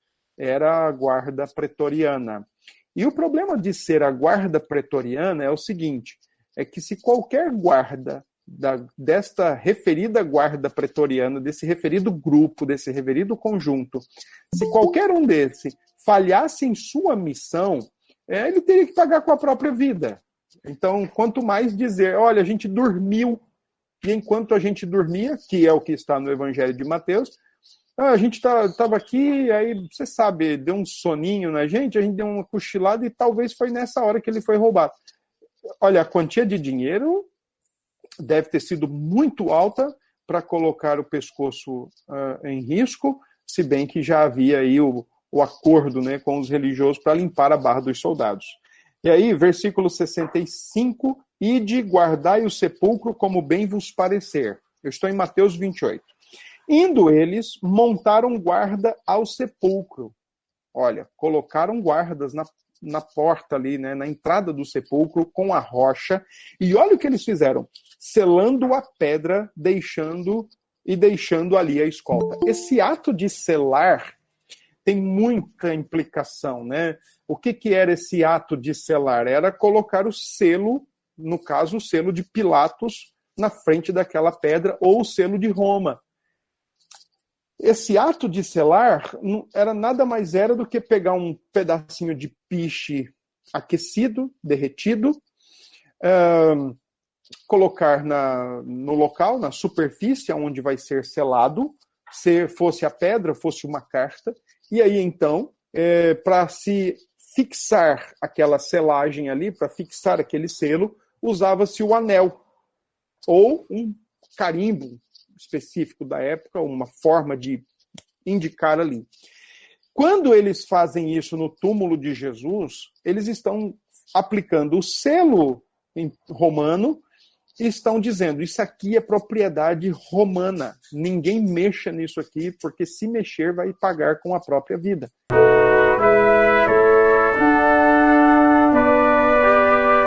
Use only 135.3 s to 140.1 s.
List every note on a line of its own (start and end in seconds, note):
135.30 135.97 A3
135.30 135.97 D#4
135.30 135.98 F#4
135.30 136.01 B4
135.97 136.66 G#3
135.97 137.34 E4
135.97 136.67 B4
135.97 136.66 E5
136.66 137.36 A3
136.66 138.71 A4
136.66 137.34 C#5
137.34 139.38 D4
137.34 138.72 D4
137.34 138.73 F#5
138.72 140.06 B3
138.72 140.06 B4
138.72 140.06 D5
139.42 140.06 G4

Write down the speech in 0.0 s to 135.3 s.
era a guarda pretoriana. E o problema de ser a guarda pretoriana é o seguinte: é que se qualquer guarda da, desta referida guarda pretoriana, desse referido grupo, desse referido conjunto, se qualquer um desse falhasse em sua missão, é, ele teria que pagar com a própria vida. Então, quanto mais dizer, olha, a gente dormiu, e enquanto a gente dormia, que é o que está no Evangelho de Mateus, ah, a gente estava tá, aqui, aí você sabe, deu um soninho na gente, a gente deu uma cochilada e talvez foi nessa hora que ele foi roubado. Olha, a quantia de dinheiro deve ter sido muito alta para colocar o pescoço uh, em risco, se bem que já havia aí o, o acordo né, com os religiosos para limpar a barra dos soldados. E aí, versículo 65, e de guardai o sepulcro como bem vos parecer. Eu estou em Mateus 28. Indo eles, montaram guarda ao sepulcro. Olha, colocaram guardas na, na porta ali, né, na entrada do sepulcro, com a rocha. E olha o que eles fizeram: selando a pedra, deixando e deixando ali a escolta. Esse ato de selar tem muita implicação, né? O que, que era esse ato de selar? Era colocar o selo, no caso, o selo de Pilatos na frente daquela pedra, ou o selo de Roma. Esse ato de selar era nada mais era do que pegar um pedacinho de piche aquecido, derretido, uh, colocar na, no local, na superfície onde vai ser selado, se fosse a pedra, fosse uma carta, e aí então, é, para se fixar aquela selagem ali, para fixar aquele selo, usava-se o anel ou um carimbo específico da época, uma forma de indicar ali. Quando eles fazem isso no túmulo de Jesus, eles estão aplicando o selo romano estão dizendo: isso aqui é propriedade romana. Ninguém mexa nisso aqui, porque se mexer vai pagar com a própria vida.